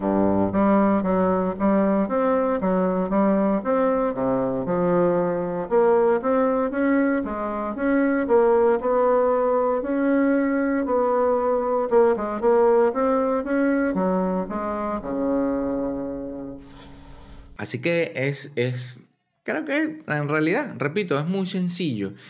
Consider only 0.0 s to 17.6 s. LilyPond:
\new Staff \with { instrumentName = "bassoon" } { \time 4/4 \tempo 4 = 116 g,4 g4 fis4 g4 | c'4 fis4 g4 c'4 | c4 f2 ais4 | c'4 cis'4 gis4 cis'4 |
ais4 b2 cis'4~ | cis'4 b2 ais8 gis8 | ais4 c'4 cis'4 fis4 | gis4 cis2. | }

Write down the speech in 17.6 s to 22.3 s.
así que es, es, creo que en realidad, repito, es muy sencillo.